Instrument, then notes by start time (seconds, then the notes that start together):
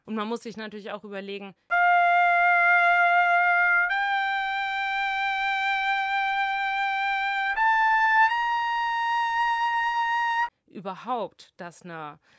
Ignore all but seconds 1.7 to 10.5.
trumpet
1.70 F5
3.89 G5
7.55 A5
8.29 A#5